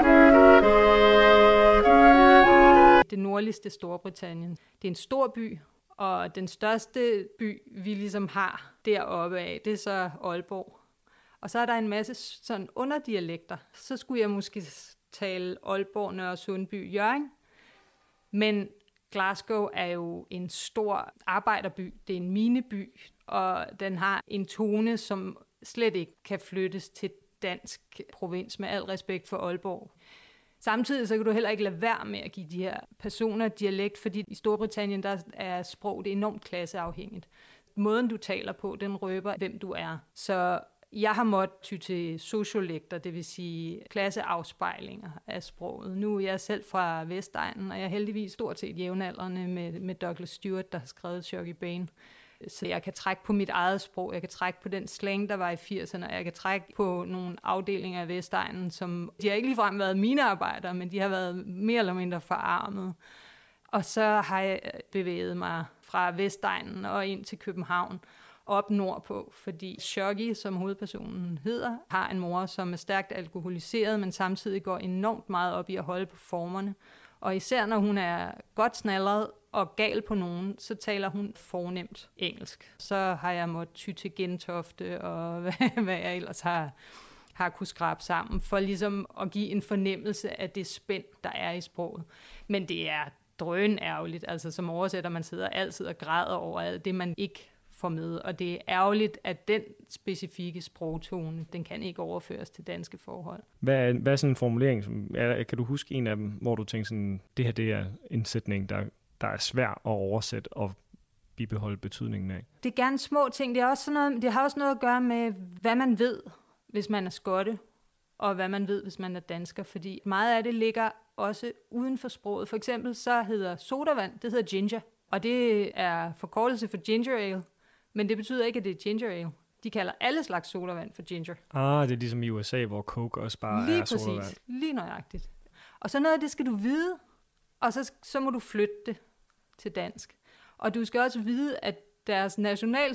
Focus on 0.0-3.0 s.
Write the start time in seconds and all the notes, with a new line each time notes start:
0.00 C#4 E4 G#4 E5
0.30 F#4 A#4
0.60 G#3 G#4 C5 D#5
1.83 C#4 C#5 F5
2.13 F#4 F#5
2.43 C#3 F4 G#5
2.74 B4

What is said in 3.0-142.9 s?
det nordligste Storbritannien. Det er en stor by, og den største by, vi ligesom har deroppe af, det er så Aalborg. Og så er der en masse sådan underdialekter. Så skulle jeg måske tale Aalborg, Nørre Sundby, Jørgen. Men Glasgow er jo en stor arbejderby. Det er en mineby, og den har en tone, som slet ikke kan flyttes til dansk provins, med al respekt for Aalborg. Samtidig så kan du heller ikke lade være med at give de her personer dialekt, fordi i Storbritannien der er sprog det enormt klasseafhængigt. Måden du taler på, den røber, hvem du er. Så jeg har måttet ty til sociolekter, det vil sige klasseafspejlinger af sproget. Nu er jeg selv fra Vestegnen, og jeg er heldigvis stort set jævnaldrende med, med Douglas Stewart, der har skrevet Shoggy Bane. Så jeg kan trække på mit eget sprog, jeg kan trække på den slang, der var i 80'erne, og jeg kan trække på nogle afdelinger af Vestegnen, som de har ikke ligefrem været mine arbejdere, men de har været mere eller mindre forarmet. Og så har jeg bevæget mig fra Vestegnen og ind til København op nordpå, fordi Shoggy, som hovedpersonen hedder, har en mor, som er stærkt alkoholiseret, men samtidig går enormt meget op i at holde på formerne. Og især når hun er godt snallet og gal på nogen, så taler hun fornemt engelsk. Så har jeg måttet ty til gentofte og hvad, hvad jeg ellers har, har kunne skrabe sammen, for ligesom at give en fornemmelse af det spænd, der er i sproget. Men det er drøn ærgerligt, altså som oversætter, man sidder altid og græder over alt det, man ikke får med, og det er ærgerligt, at den specifikke sprogtone, den kan ikke overføres til danske forhold. Hvad er, hvad er sådan en formulering, som, er, kan du huske en af dem, hvor du tænker sådan, det her det er en sætning, der, der er svær at oversætte og bibeholde betydningen af? Det er gerne små ting. Det, er også sådan noget, det har også noget at gøre med, hvad man ved, hvis man er skotte, og hvad man ved, hvis man er dansker, fordi meget af det ligger også uden for sproget. For eksempel så hedder sodavand, det hedder ginger, og det er forkortelse for ginger ale, men det betyder ikke, at det er ginger ale. De kalder alle slags sodavand for ginger. Ah, det er ligesom i USA, hvor Coke også bare Lige er præcis. sodavand. Lige nøjagtigt. Og så noget af det skal du vide, og så, så må du flytte det til dansk. Og du skal også vide, at deres national